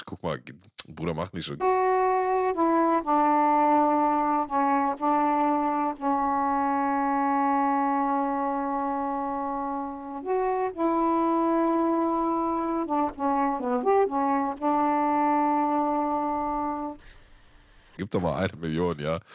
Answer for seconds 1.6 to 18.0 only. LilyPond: \new Staff \with { instrumentName = "saxophone" } { \time 4/4 \tempo 4 = 125 fis'2 e'4 d'4~ | d'2 cis'4 d'4~ | d'4 cis'2.~ | cis'1~ |
cis'2 fis'4 e'4~ | e'2.~ e'8 d'8 | cis'4 b8 g'8 cis'4 d'4~ | d'1 | }